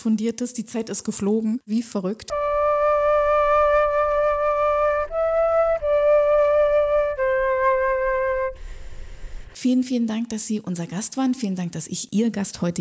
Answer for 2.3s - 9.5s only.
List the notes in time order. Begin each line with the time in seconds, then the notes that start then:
2.30 D5
5.09 E5
5.80 D5
7.17 C5